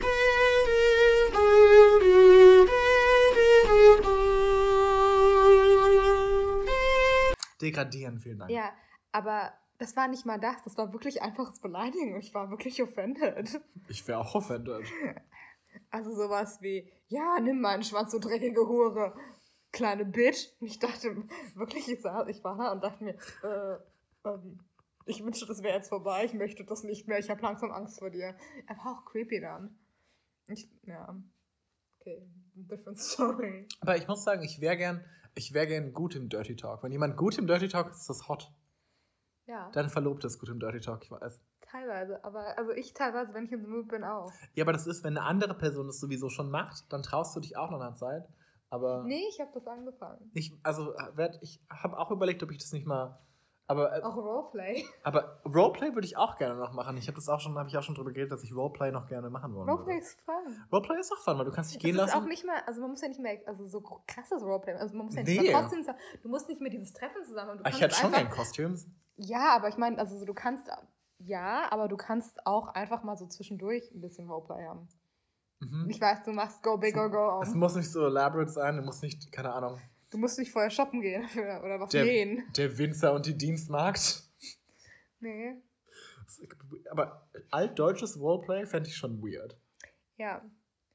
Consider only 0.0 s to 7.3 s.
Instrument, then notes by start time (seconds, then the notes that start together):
viola
0.02 B4
0.65 A#4
1.33 G#4
2.00 F#4
2.67 B4
3.34 A#4
3.65 G#4
4.03 G4
6.67 C5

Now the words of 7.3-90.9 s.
Degradieren, vielen Dank. Ja, aber das war nicht mal das, das war wirklich einfaches Beleidigen ich war wirklich offended. Ich wäre auch offended. Also sowas wie, ja, nimm meinen Schwanz, du dreckige Hure, kleine Bitch. Und ich dachte wirklich, ich, saß, ich war da und dachte mir, äh, ähm, ich wünschte, das wäre jetzt vorbei, ich möchte das nicht mehr, ich habe langsam Angst vor dir. Er war auch creepy dann. Ich, ja, okay, different story. Aber ich muss sagen, ich wäre gern, ich wäre gern gut im Dirty Talk. Wenn jemand gut im Dirty Talk ist, ist das hot. Ja, Deine Verlobte ist gut im Dirty Talk, ich weiß. Teilweise, aber also ich teilweise, wenn ich the mood bin, auch. Ja, aber das ist, wenn eine andere Person das sowieso schon macht, dann traust du dich auch nach einer Zeit. Aber Nee, ich habe das angefangen. ich, also werd, ich habe auch überlegt, ob ich das nicht mal. Aber, äh, Auch Roleplay. aber Roleplay würde ich auch gerne noch machen. Ich habe das auch schon, habe ich auch schon drüber geredet, dass ich Roleplay noch gerne machen wollen Roleplay würde. ist fun. Roleplay ist auch fun, weil du kannst dich gehen ist lassen. auch nicht mehr, also man muss ja nicht mehr, also so krasses Roleplay, also man muss ja Nee. nicht mehr trotzdem, du musst nicht mehr dieses Treffen zusammen. Du ich hätte schon gern Kostüms. Ja, aber ich meine, also so, du kannst, ja, aber du kannst auch einfach mal so zwischendurch ein bisschen Roleplay haben. Mhm. Ich weiß, du machst Go Big or Go Es Home. muss nicht so elaborate sein, du musst nicht, keine Ahnung, Du musst nicht vorher shoppen gehen oder, oder was der, nähen. der Winzer und die Dienstmarkt. Nee. Aber altdeutsches Roleplay fände ich schon weird. Ja.